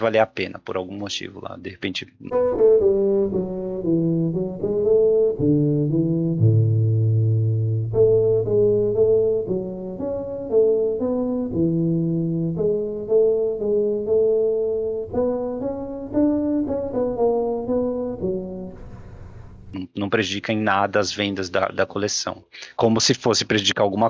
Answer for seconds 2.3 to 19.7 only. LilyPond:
\new Staff \with { instrumentName = "tuba" } { \time 4/4 \tempo 4 = 117 b8 a8 g4 fis4 e4 | fis8 gis8 a4 d4 e4 | a,2. a4 | gis4 a4 fis4 cis'4 |
a4 b4 e2 | gis4 a4 gis4 a4~ | a4 b4 cis'4 d'4 | cis'8 b8 ais4 b4 fis4 | }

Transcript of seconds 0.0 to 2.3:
valer a pena por algum motivo lá. De repente